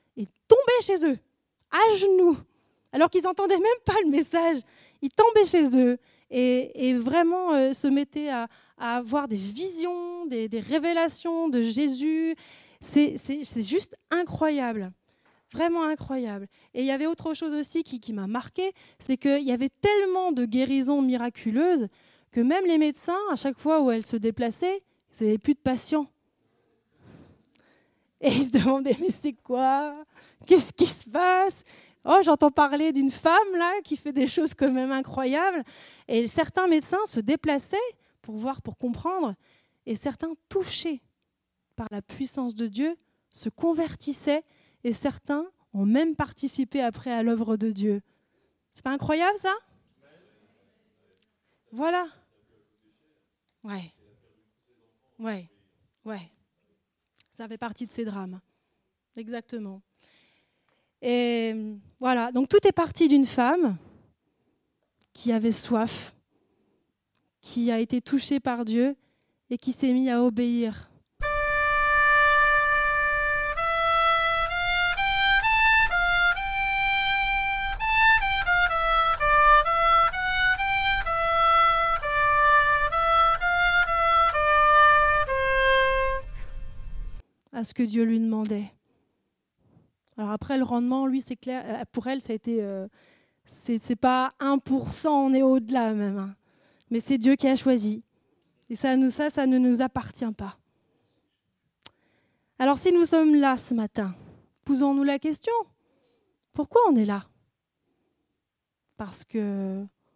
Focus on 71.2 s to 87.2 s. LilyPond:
\new Staff \with { instrumentName = "oboe" } { \time 4/4 \tempo 4 = 128 d''1~ | d''4 e''2 f''4 | g''4 a''4 f''4 g''4~ | g''2 a''4 g''8 f''8 |
e''4 d''4 e''4 fis''4 | g''4 e''2 d''4~ | d''4 e''4 f''4 e''4 | d''2 c''2 | }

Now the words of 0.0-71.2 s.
et tombaient chez eux, à genoux, alors qu'ils n'entendaient même pas le message ils tombaient chez eux et, vraiment euh, se mettaient à, avoir des visions, des, révélations de Jésus. C'est juste incroyable, vraiment incroyable. Et il y avait autre chose aussi qui, m'a marqué, c'est qu'il y avait tellement de guérisons miraculeuses que même les médecins, à chaque fois où elles se déplaçaient, ils n'avaient plus de patients. Et ils se demandaient, mais c'est quoi? Qu'est-ce qui se passe? Oh, j'entends parler d'une femme là qui fait des choses quand même incroyables. Et certains médecins se déplaçaient pour voir, pour comprendre. Et certains, touchés par la puissance de Dieu, se convertissaient. Et certains ont même participé après à l'œuvre de Dieu. C'est pas incroyable ça? Voilà. Ouais. Ouais. Ouais. Ça fait partie de ces drames. Exactement. Et voilà, donc tout est parti d'une femme qui avait soif, qui a été touchée par Dieu et qui s'est mise à obéir